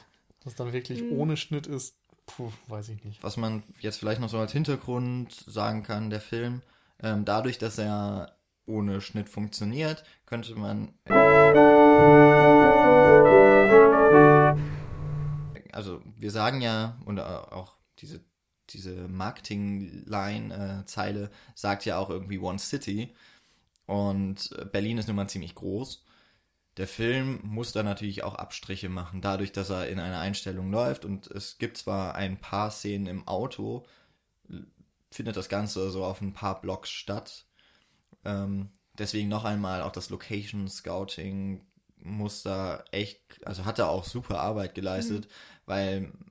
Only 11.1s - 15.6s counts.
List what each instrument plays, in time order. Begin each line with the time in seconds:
11.10 tuba C#4, trombone E4, horn A4, trumpet E5
11.52 tuba D4, trombone D4, trumpet F#5
11.98 tuba D3
12.39 tuba D4
12.63 tuba C#4
12.83 tuba B3, horn B4
13.05 tuba A3
13.24 tuba G3, trumpet E5
13.67 tuba A3, trombone C#4, horn A4
13.91 trumpet D5
14.10 tuba D3, trombone F#4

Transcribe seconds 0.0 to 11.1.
was dann wirklich Hm. ohne Schnitt ist, puh, weiß ich nicht. Was man jetzt vielleicht noch so als Hintergrund sagen kann, der Film, ähm, dadurch, dass er ohne Schnitt funktioniert, könnte man,